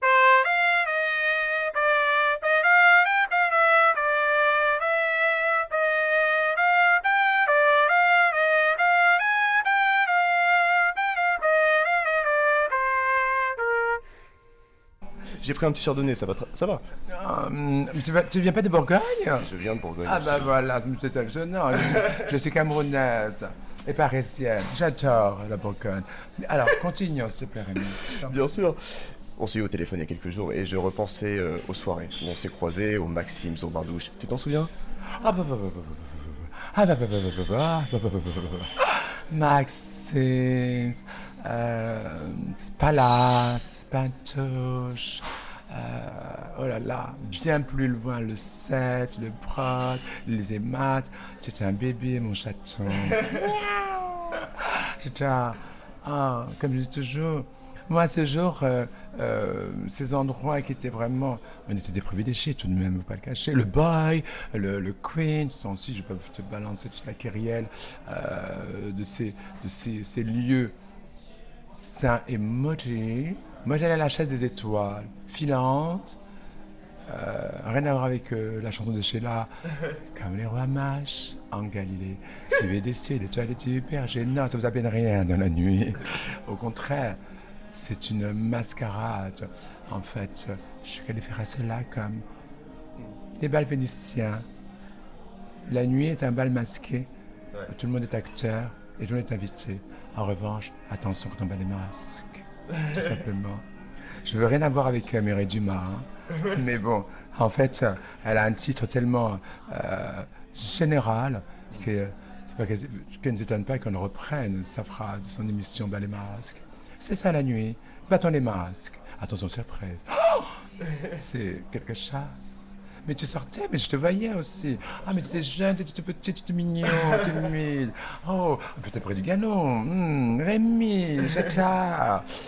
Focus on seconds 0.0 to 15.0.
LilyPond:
\new Staff \with { instrumentName = "trumpet" } { \time 4/4 \tempo 4 = 137 c''4 f''4 dis''2 | d''4. dis''8 f''4 g''8 f''8 | e''4 d''2 e''4~ | e''4 dis''2 f''4 |
g''4 d''4 f''4 dis''4 | f''4 gis''4 g''4 f''4~ | f''4 g''8 f''8 dis''4 f''8 dis''8 | d''4 c''2 ais'4 | }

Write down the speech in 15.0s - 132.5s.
J'ai pris un petit chardonnay, ça va, ça va. Ah, hum, tu, viens pas de Bourgogne Je viens de Bourgogne. Ah bah voilà, c'est étonnant. Je, je suis camerounaise et parisienne. J'adore la Bourgogne. Alors, continue, s'il te plaît, Rémi. Bien sûr. On s'est eu au téléphone il y a quelques jours et je repensais euh, aux soirées où on s'est croisés, aux Maxims, aux bains-douches. Tu t'en souviens Ah bah bah bah bah bah bah. Ah bah bah bah bah bah bah bah bah Maxims, euh, Palace, Pantouche, euh, oh là là, bien plus loin, le 7, le Brod, les émates. J'étais un bébé, mon chaton. J'étais un- comme je dis toujours, moi, ce jour, euh, euh, ces endroits qui étaient vraiment, on était des privilégiés tout de même, faut pas le cacher. Le boy, le, le queen, si je peux te balancer toute la kyrielle euh, de ces, de ces, ces lieux saints et maudits. Moi, j'allais à la chasse des étoiles, filantes, euh, rien à voir avec euh, la chanson de Sheila. Comme les rois mages en Galilée. Suivez des cieux, l'étoile du Père. Non, ça vous appelle rien dans la nuit. Au contraire, c'est une mascarade. En fait, je à cela comme les bals vénitiens. La nuit est un bal masqué où tout le monde est acteur et tout le monde est invité. En revanche, attention quand on bat les masques. Tout simplement. Je veux rien avoir avec euh, Mireille Dumas. hein. Mais bon, en fait, euh, elle a un titre tellement euh, général que qu'elle ne s'étonne pas qu'on reprenne sa phrase de son émission Bas les masques. C'est ça la nuit. Battons les masques. Attention surprise. Oh C'est quelque chose. Mais tu sortais, mais je te voyais aussi. Ah, mais tu étais jeune, tu étais petit, tu étais mignon, timide. Oh, peut-être près du galon. Hmm, Rémi, Jacques.